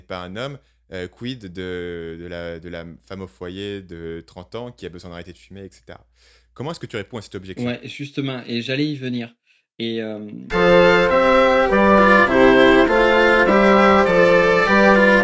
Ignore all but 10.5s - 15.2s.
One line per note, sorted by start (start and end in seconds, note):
10.50 11.09 F3
10.50 11.09 A4
10.50 11.68 C5
10.50 11.09 F5
11.09 11.68 C4
11.09 11.98 G4
11.09 11.68 E5
11.68 12.25 G3
11.68 12.28 B4
11.68 12.29 D5
11.98 12.27 F4
12.25 12.84 C3
12.25 12.87 E4
12.25 12.87 G4
12.25 12.88 C5
12.87 13.46 A3
12.87 13.47 F4
12.87 14.65 C5
12.87 13.45 F5
13.45 14.05 G3
13.45 14.07 G4
13.45 14.05 E5
14.05 14.65 F3
14.05 14.66 A4
14.05 15.23 D5
14.66 15.24 G3
14.66 14.95 G4
14.66 15.24 B4
14.95 15.24 F4